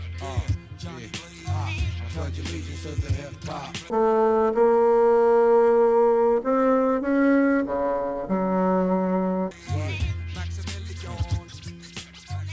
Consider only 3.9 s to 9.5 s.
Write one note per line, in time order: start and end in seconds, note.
3.90 4.52 A3
4.54 6.41 A#3
6.43 7.01 C4
7.01 7.64 C#4
7.65 8.28 C#3
8.28 9.51 F#3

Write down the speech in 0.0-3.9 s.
Uh, yeah. Uh, pledge allegiance to the hip hop.